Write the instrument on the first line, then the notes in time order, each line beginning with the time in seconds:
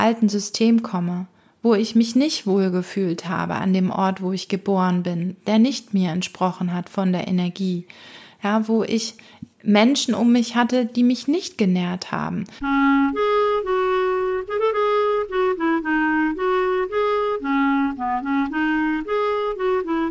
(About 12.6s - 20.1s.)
clarinet
12.61 C#4
13.13 G#4
13.63 F#4
14.47 G#4
14.59 A4
14.72 G#4
15.28 F#4
15.56 E4
15.81 D#4
16.34 F#4
16.89 G#4
17.40 C#4
17.96 B3
18.21 C#4
18.49 D#4
19.05 G#4
19.55 F#4
19.83 E4